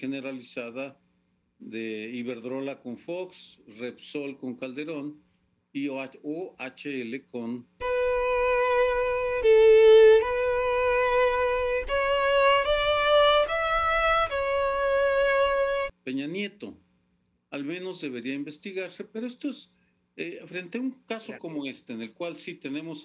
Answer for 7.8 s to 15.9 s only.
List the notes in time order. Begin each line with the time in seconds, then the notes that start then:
7.80 B4
9.42 A4
10.21 B4
11.88 C#5
12.64 D5
13.48 E5
14.29 C#5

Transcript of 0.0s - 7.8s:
generalizada de Iberdrola con Fox, Repsol con Calderón y OHL con